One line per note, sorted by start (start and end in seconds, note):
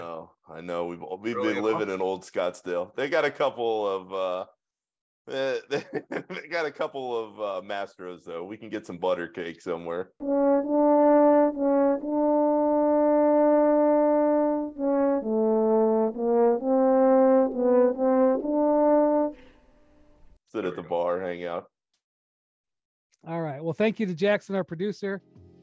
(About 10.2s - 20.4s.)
10.20 10.63 C#4
10.63 11.53 D4
11.53 11.99 C#4
12.01 14.76 D4
14.76 15.22 C#4
15.22 16.13 A3
16.14 16.59 A#3
16.59 17.51 C4
17.54 17.94 B3
17.94 18.39 C4
18.42 19.34 D4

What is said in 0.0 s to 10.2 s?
know, I know. We've we've Really been living in old Scottsdale. They got a couple of uh eh, they, they got a couple of uh Mastros though. We can get some butter cake somewhere.